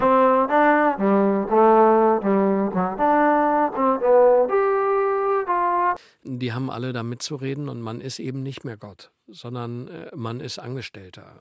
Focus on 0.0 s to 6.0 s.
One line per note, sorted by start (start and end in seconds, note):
0.00 0.48 C4
0.48 0.98 D4
0.98 1.47 G3
1.49 2.21 A3
2.21 2.71 G3
2.74 2.97 F#3
2.97 3.72 D4
3.75 4.00 C4
4.00 4.48 B3
4.48 5.46 G4
5.46 5.96 F4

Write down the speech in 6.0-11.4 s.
Die haben alle da mitzureden und man ist eben nicht mehr Gott, sondern äh, man ist Angestellter.